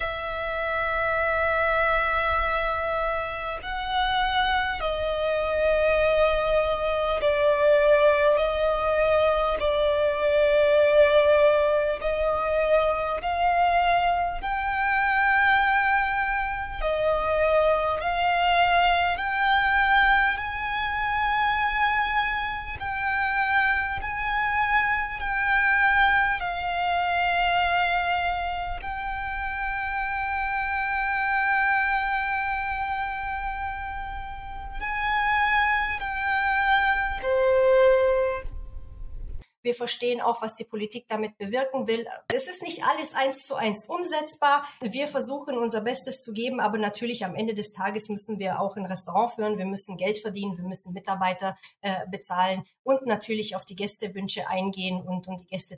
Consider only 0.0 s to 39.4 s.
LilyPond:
\new Staff \with { instrumentName = "violin" } { \time 4/4 \tempo 4 = 50 e''2. fis''4 | dis''2 d''4 dis''4 | d''2 dis''4 f''4 | g''2 dis''4 f''4 |
g''4 gis''2 g''4 | gis''4 g''4 f''2 | g''1~ | g''4 gis''4 g''4 c''4 | }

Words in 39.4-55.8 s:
Wir verstehen auch, was die Politik damit bewirken will. Es ist nicht alles eins zu eins umsetzbar. Wir versuchen unser Bestes zu geben, aber natürlich am Ende des Tages müssen wir auch ein Restaurant führen. Wir müssen Geld verdienen. Wir müssen Mitarbeiter äh, bezahlen und natürlich auf die Gästewünsche eingehen und, und die Gäste